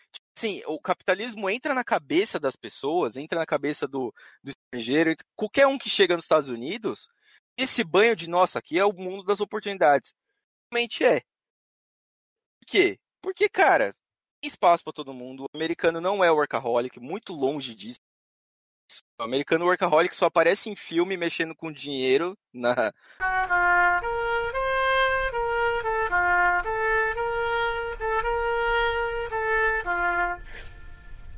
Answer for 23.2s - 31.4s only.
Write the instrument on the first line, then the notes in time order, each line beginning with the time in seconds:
oboe
23.20 F#4
23.48 F4
24.01 A#4
24.53 C5
25.32 A#4
25.83 A4
26.10 F4
26.64 A4
27.15 A#4
28.00 A4
28.23 A#4
29.30 A4
29.84 F4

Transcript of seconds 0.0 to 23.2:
Tipo assim, o capitalismo entra na cabeça das pessoas, entra na cabeça do, do estrangeiro. Qualquer um que chega nos Estados Unidos, esse banho de, nossa, aqui é o mundo das oportunidades. Realmente é. Por quê? Porque, cara, tem espaço para todo mundo. O americano não é workaholic, muito longe disso. O americano workaholic só aparece em filme mexendo com dinheiro na,